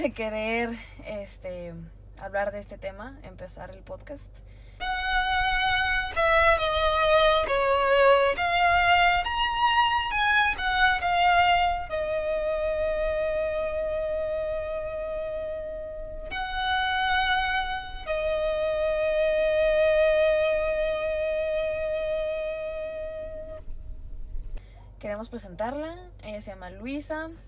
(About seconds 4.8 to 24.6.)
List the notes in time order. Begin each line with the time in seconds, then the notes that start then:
4.80 F#5
6.16 E5
6.57 D#5
7.47 C#5
8.37 F5
9.24 A#5
10.11 G#5
10.58 F#5
11.01 F5
11.89 D#5
16.30 F#5
18.06 D#5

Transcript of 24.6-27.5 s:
queremos presentarla. Ella se llama Luisa.